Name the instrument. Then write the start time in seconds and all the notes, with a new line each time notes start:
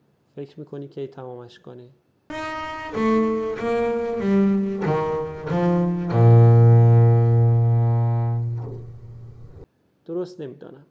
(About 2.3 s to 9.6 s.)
double bass
2.30 D#4
2.95 A3
3.59 A#3
4.20 G3
4.85 D#3
5.50 F3
6.11 A#2